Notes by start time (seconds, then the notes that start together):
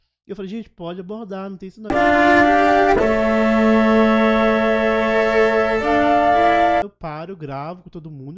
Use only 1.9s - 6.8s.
1.90 D4 F4 D5 F5
2.44 G4
2.95 A3 A4 C#5 E5
5.79 D4 D5 F5
6.32 E4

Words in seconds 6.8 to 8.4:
Eu paro, eu gravo com todo mundo.